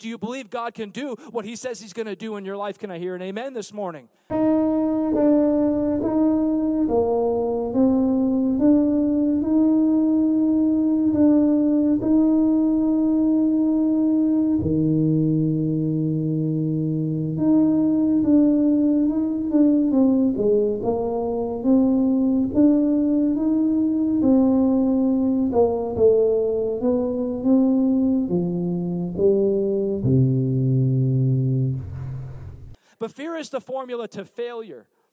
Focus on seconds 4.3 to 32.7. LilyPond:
\new Staff \with { instrumentName = "tuba" } { \time 4/4 \tempo 4 = 70 dis'4 d'4 dis'4 ais4 | c'4 d'4 dis'2 | d'4 dis'2. | dis2.~ dis16 dis'8.~ |
dis'16 d'4 dis'8 d'8 c'8 gis8 ais8.~ | ais16 c'4 d'4 dis'4 c'8.~ | c'8. ais8 a4 b8. c'4 | f4 g4 c2 | }